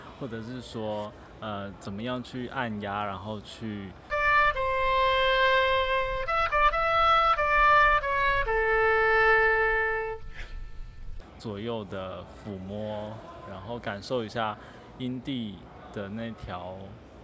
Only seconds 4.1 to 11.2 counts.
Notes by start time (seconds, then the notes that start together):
4.10 D5
4.54 C5
6.27 E5
6.51 D5
6.71 E5
7.36 D5
8.01 C#5
8.46 A4